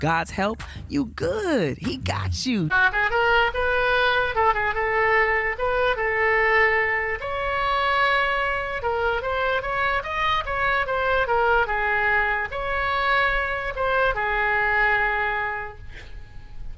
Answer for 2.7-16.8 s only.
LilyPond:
\new Staff \with { instrumentName = "oboe" } { \time 4/4 \tempo 4 = 147 fis'8 gis'8 ais'4 b'2 | a'8 gis'8 a'2 b'4 | a'2. cis''4~ | cis''2. ais'4 |
c''4 cis''4 dis''4 cis''4 | c''4 ais'4 gis'2 | cis''2. c''4 | gis'1 | }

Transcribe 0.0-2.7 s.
God's help, you good. He got you.